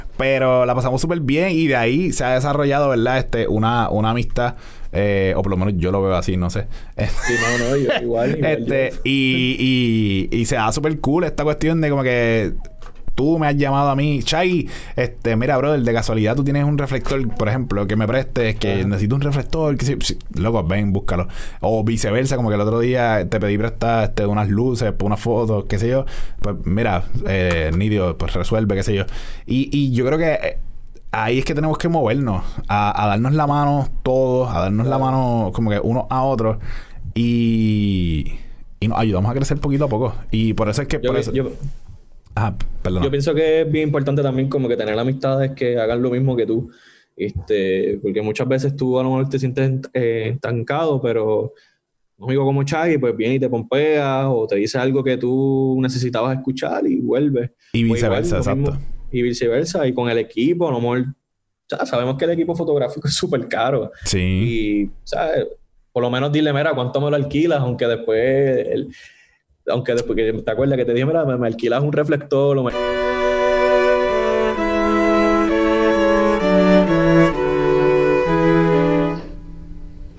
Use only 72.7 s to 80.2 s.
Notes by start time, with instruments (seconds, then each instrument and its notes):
72.70 cello B3, viola F#4, violin B4 D5
74.09 cello A3
74.55 cello G#3, viola E4, violin E5
75.48 cello A3, violin A4 C#5
75.94 cello G#3
76.40 cello F#3, viola D4, violin D5
76.87 cello E3, viola E4, violin C#5
77.31 cello D3, viola F#4, violin B4
78.25 cello E3, viola E4, violin G#4
78.71 viola D4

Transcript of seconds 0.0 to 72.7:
Pero la pasamos súper bien y de ahí se ha desarrollado, ¿verdad? Este, una, una amistad eh, o por lo menos yo lo veo así, no sé. Sí, no, no, igual. este, y, y, y se da súper cool esta cuestión de como que tú me has llamado a mí, Chai, este, mira, brother, de casualidad tú tienes un reflector, por ejemplo, que me prestes, que necesito un reflector, que sí, loco, ven, búscalo. O viceversa, como que el otro día te pedí prestar este, unas luces, unas fotos, qué sé yo. Pues mira, eh, Nidio, pues resuelve, qué sé yo. Y, y yo creo que eh, ahí es que tenemos que movernos, a, darnos la mano todos, a darnos la mano como que uno a otro y, y nos ayudamos a crecer poquito a poco. Y por eso es que... Yo, por eso, yo, yo pienso que es bien importante también como que tener amistades que hagan lo mismo que tú. Este, porque muchas veces tú a lo mejor te sientes eh, estancado, pero un amigo como Chagui, pues viene y te pompea o te dice algo que tú necesitabas escuchar y vuelve. Y viceversa, exacto y viceversa. Y con el equipo, no ya sabemos que el equipo fotográfico es súper caro. Sí. Y, ¿sabes? Por lo menos dile, mira, ¿cuánto me lo alquilas? Aunque después, aunque después, que te acuerdas que te dije, mira, me, alquilas un reflector o me